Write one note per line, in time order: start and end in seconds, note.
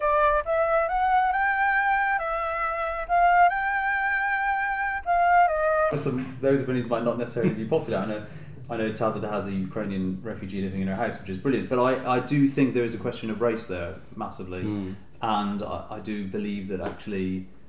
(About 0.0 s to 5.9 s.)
0.00 0.43 D5
0.45 0.88 E5
0.88 1.32 F#5
1.32 2.19 G5
2.19 3.06 E5
3.08 3.49 F5
3.49 5.02 G5
5.05 5.47 F5
5.47 5.91 D#5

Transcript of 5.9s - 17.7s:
With some those opinions might not necessarily be popular. I know, I know Tabitha has a Ukrainian refugee living in her house, which is brilliant. But I, I do think there is a question of race there massively, and I, I do believe that actually